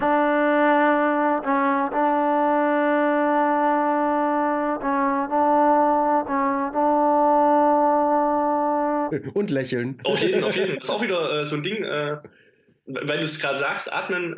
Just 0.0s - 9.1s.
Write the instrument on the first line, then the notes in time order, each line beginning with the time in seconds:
trombone
0.00 D4
1.43 C#4
1.92 D4
4.81 C#4
5.29 D4
6.27 C#4
6.72 D4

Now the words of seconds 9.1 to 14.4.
und lächeln. Auf jeden, auf jeden. Das ist auch wieder äh, so ein Ding, äh, weil du es gerade sagst, atmen.